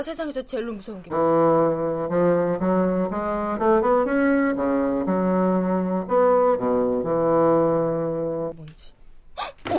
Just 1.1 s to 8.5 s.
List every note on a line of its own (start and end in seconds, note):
1.10 2.09 E3
2.09 2.59 F3
2.59 3.09 F#3
3.10 3.58 G#3
3.58 3.81 A3
3.81 4.05 B3
4.05 4.54 C#4
4.56 5.05 C#3
5.05 6.05 F#3
6.08 6.57 B3
6.57 7.03 B2
7.03 8.52 E3